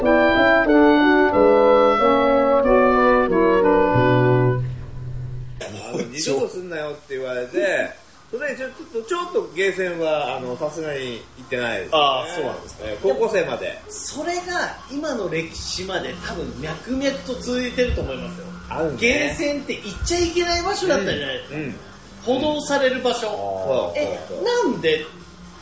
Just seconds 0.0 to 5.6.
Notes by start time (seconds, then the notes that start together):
0.00 B3 E4 D5 G5
0.35 C#4 E5
0.64 D4 A4 F#5
1.01 F#4
1.32 G#3 B4 E5
1.97 A#3 C#4 C#5
2.63 B3 F#4 D5
2.94 B4
3.27 F#3 E4 A#4 C#5
3.59 D4 B4
3.93 B2 F#4